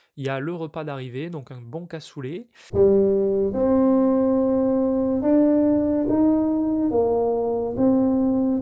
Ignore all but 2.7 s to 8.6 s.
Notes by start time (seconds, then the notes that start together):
2.73 G3
3.53 C4
5.22 D4
6.08 D#4
6.90 A#3
7.77 C4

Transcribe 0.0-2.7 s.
Il y a le repas d'arrivée, donc un bon cassoulet.